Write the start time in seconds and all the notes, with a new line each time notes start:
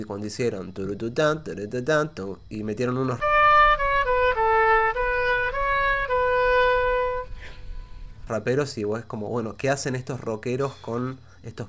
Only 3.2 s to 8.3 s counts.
3.20 D5
3.77 C#5
4.05 B4
4.35 A4
4.94 B4
5.52 C#5
6.08 B4